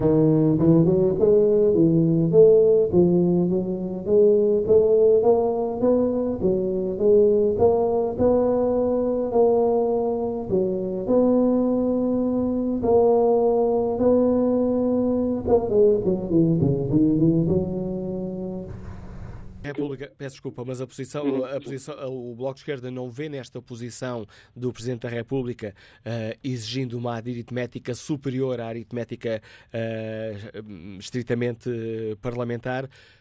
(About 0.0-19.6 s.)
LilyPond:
\new Staff \with { instrumentName = "tuba" } { \time 4/4 \tempo 4 = 103 dis4 e8 fis8 gis4 e4 | a4 f4 fis4 gis4 | a4 ais4 b4 fis4 | gis4 ais4 b2 |
ais2 fis4 b4~ | b2 ais2 | b2~ b8 ais8 gis8 fis8 | e8 cis8 dis8 e8 fis2 | }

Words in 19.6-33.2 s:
da República, peço desculpa, mas a posição, uhum. a posição, o Bloco de Esquerda não vê nesta posição do Presidente da República uh, exigindo uma aritmética superior à aritmética uh, estritamente parlamentar,